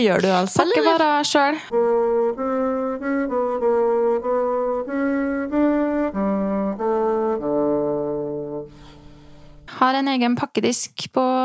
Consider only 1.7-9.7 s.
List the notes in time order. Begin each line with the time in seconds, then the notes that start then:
1.70 A#3
2.36 C4
2.99 C#4
3.28 B3
3.59 A#3
4.21 B3
4.86 C#4
5.49 D4
6.13 G3
6.77 A3
7.38 D3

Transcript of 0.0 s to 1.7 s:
Gjør du alt selv? Pakker varer sjøl.